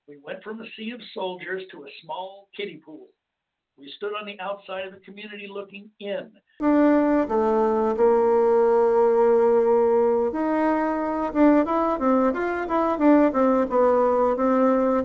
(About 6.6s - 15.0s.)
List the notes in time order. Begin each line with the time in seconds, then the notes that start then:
6.60 D4
7.28 A3
7.96 A#3
10.31 D#4
11.33 D4
11.65 E4
11.99 C4
12.33 F4
12.67 E4
12.98 D4
13.32 C4
13.69 B3
14.36 C4